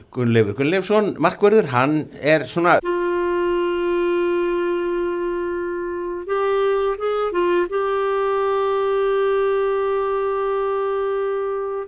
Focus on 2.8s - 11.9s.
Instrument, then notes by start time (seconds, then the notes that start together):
clarinet
2.83 F4
6.26 G4
6.98 G#4
7.32 F4
7.69 G4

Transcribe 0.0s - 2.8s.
Gunnleifur Gunnleifsson markverður, hann er svona